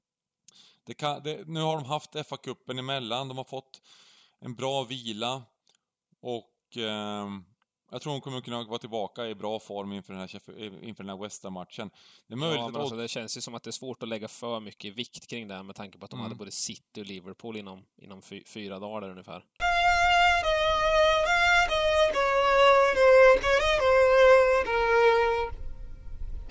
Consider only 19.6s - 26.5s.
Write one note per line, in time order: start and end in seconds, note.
19.60 20.43 F5
20.43 21.25 D#5
21.25 21.67 F5
21.68 22.10 D#5
22.14 22.95 C#5
22.95 23.37 C5
23.42 23.59 C#5
23.59 23.79 D#5
23.79 24.64 C5
24.65 25.49 A#4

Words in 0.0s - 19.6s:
det kan, det, nu har de haft FA-cupen emellan, de har fått en bra vila och jag tror hon kommer kunna vara tillbaka i bra form inför den här, inför den här West matchen Det är möjligt ja, men att... alltså, det känns ju som att det är svårt att lägga för mycket vikt kring det här med tanke på att de mm. hade både City och Liverpool inom, inom fyra dagar där ungefär.